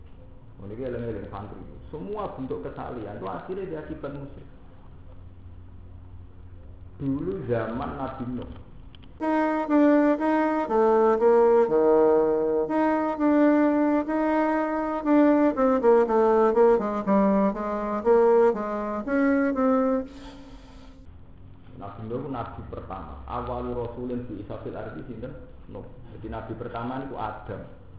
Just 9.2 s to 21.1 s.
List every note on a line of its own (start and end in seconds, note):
9.20 9.67 D#4
9.67 10.17 D4
10.18 10.68 D#4
10.68 11.18 A3
11.18 11.68 A#3
11.68 12.67 D#3
12.67 13.17 D#4
13.17 14.05 D4
14.06 15.04 D#4
15.04 15.54 D4
15.55 15.80 C4
15.81 16.06 A#3
16.07 16.53 A3
16.53 16.78 A#3
16.78 17.03 G#3
17.05 17.53 G3
17.53 18.03 G#3
18.03 18.53 A#3
18.53 19.03 G#3
19.05 19.54 C#4
19.54 20.04 C4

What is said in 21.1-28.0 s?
Nabi Nuh itu nabi pertama. Awal Rasulin di Isafil Arbi sinten Nuh. Jadi nabi pertama itu Adam.